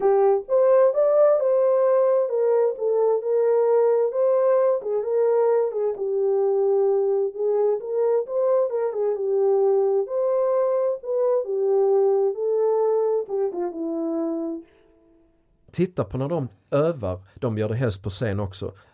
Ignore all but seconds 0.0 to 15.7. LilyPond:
\new Staff \with { instrumentName = "horn" } { \time 4/4 \tempo 4 = 131 g'4 c''4 d''4 c''4~ | c''4 ais'4 a'4 ais'4~ | ais'4 c''4. gis'8 ais'4~ | ais'8 gis'8 g'2. |
gis'4 ais'4 c''4 ais'8 gis'8 | g'2 c''2 | b'4 g'2 a'4~ | a'4 g'8 f'8 e'2 | }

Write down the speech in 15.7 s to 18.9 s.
Titta på när de övar, de gör det helst på scen också,